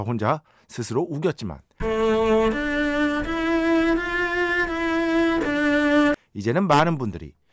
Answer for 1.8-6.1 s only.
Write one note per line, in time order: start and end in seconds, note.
1.80 2.52 A3
2.52 3.24 D4
3.25 3.97 E4
3.97 4.68 F4
4.68 5.40 E4
5.44 6.14 D4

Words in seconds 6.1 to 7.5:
이제는 많은 분들이